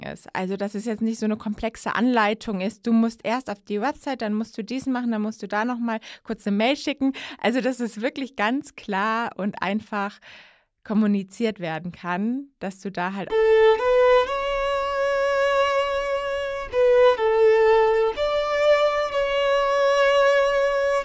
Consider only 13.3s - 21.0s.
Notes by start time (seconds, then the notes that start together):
13.30 A4
13.78 B4
14.26 C#5
16.72 B4
17.17 A4
18.16 D5
19.11 C#5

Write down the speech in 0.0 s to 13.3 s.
ist. Also, dass es jetzt nicht so eine komplexe Anleitung ist. Du musst erst auf die Website, dann musst du diesen machen, dann musst du da nochmal kurz eine Mail schicken. Also, dass es wirklich ganz klar und einfach kommuniziert werden kann, dass du da halt